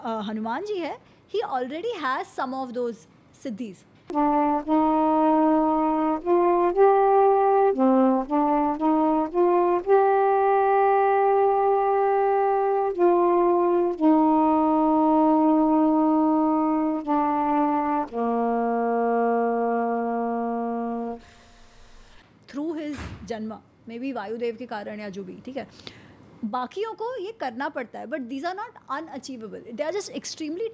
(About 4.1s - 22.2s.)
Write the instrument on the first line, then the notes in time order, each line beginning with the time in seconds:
saxophone
4.10 D4
4.63 D#4
6.21 F4
6.72 G4
7.73 C4
8.26 D4
8.76 D#4
9.29 F4
9.83 G4
12.92 F4
13.95 D#4
17.02 D4
18.08 A#3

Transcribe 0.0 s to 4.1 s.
हनुमान जी है he already has some of those siddhis